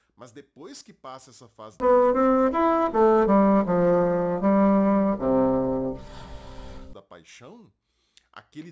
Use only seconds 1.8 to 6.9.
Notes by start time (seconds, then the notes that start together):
1.80 B3
2.13 C4
2.52 E4
2.92 A3
3.26 G3
3.65 F3
4.40 G3
5.19 C3